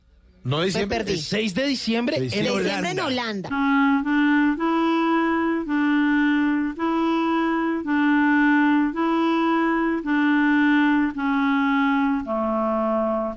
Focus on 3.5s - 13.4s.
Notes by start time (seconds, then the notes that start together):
3.50 C#4
4.03 D4
4.57 E4
5.65 D4
6.76 E4
7.84 D4
8.93 E4
10.03 D4
11.15 C#4
12.24 A3